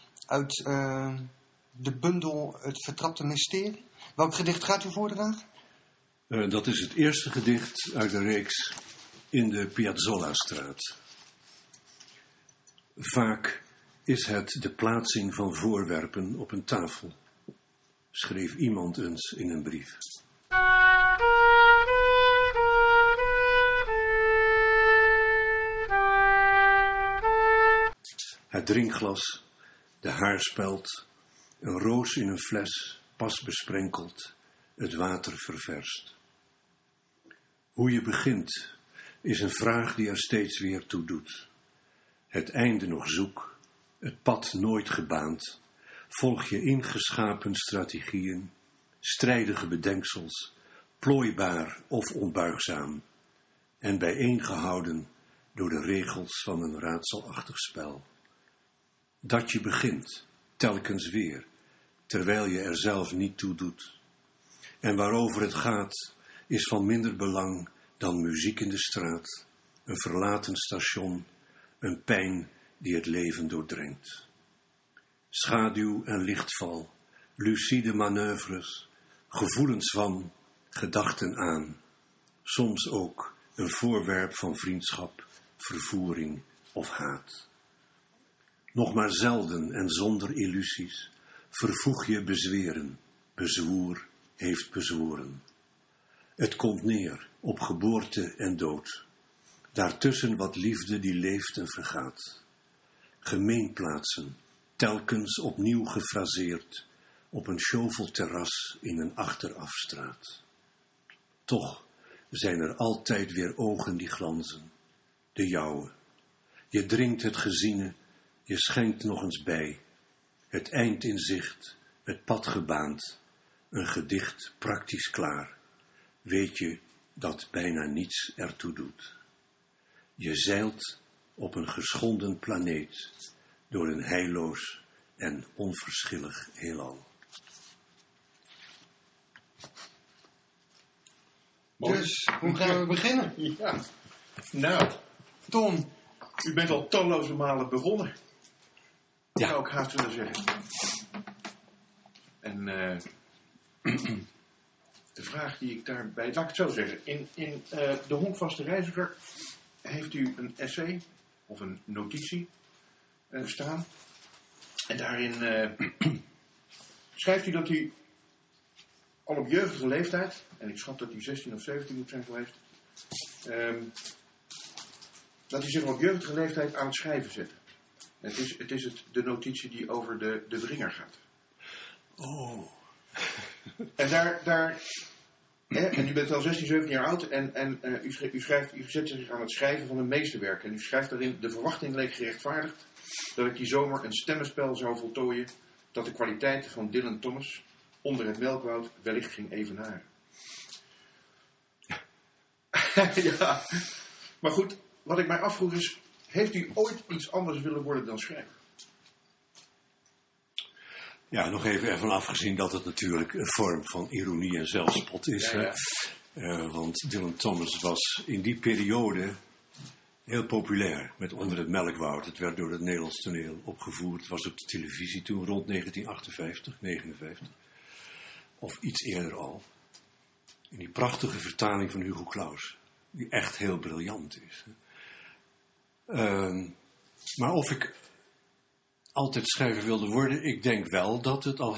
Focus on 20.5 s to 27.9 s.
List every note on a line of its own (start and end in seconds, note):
20.51 21.18 F#4
21.19 21.86 A#4
21.86 22.53 B4
22.54 23.17 A#4
23.17 23.84 B4
23.86 25.88 A4
25.88 27.22 G4
27.22 27.89 A4